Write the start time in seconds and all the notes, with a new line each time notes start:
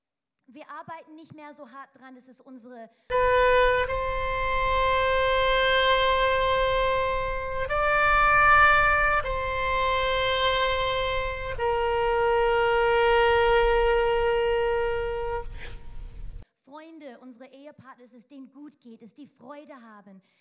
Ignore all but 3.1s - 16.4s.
3.10 B4
3.88 C5
7.68 D5
9.24 C5
11.58 A#4